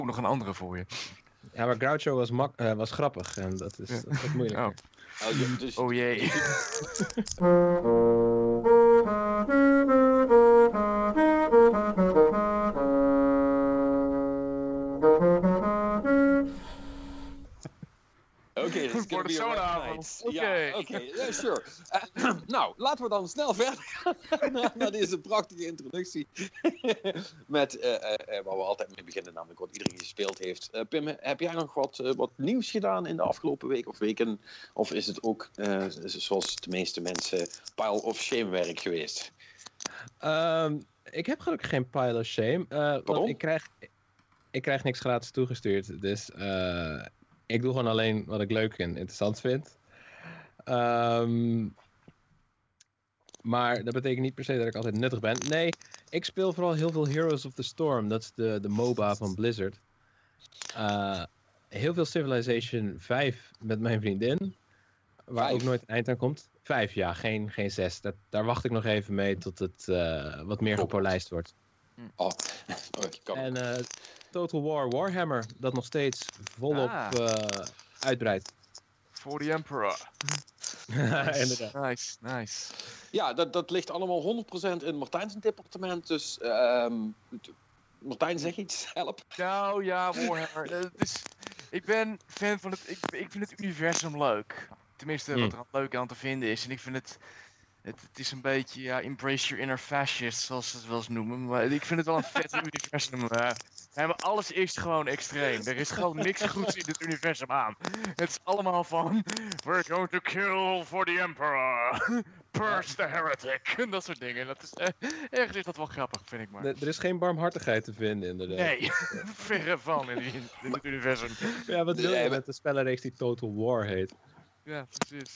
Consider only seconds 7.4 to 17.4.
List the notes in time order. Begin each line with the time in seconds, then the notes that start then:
7.40 F3
7.81 A#2
8.63 A#3
9.04 G#3
9.47 C#4
9.86 C4
10.28 A#3
10.73 G#3
11.14 D#4
11.50 A#3
11.72 G#3
11.96 F#3
12.13 D#3
12.31 G#3
12.73 C#3
15.01 D#3
15.18 F3
15.42 F#3
15.60 G#3
16.03 C#4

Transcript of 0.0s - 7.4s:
nog een andere voor je. Ja, maar Groucho was, mak uh, was grappig en dat is, ja. dat is moeilijk. Oh. Oh, dus... oh jee.